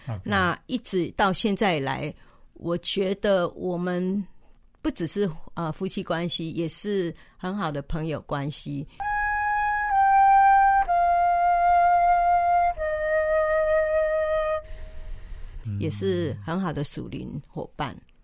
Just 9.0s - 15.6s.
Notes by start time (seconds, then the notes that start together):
9.00 G#5
9.90 G5
10.86 F5
12.76 D#5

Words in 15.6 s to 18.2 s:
也是很好的属灵伙伴。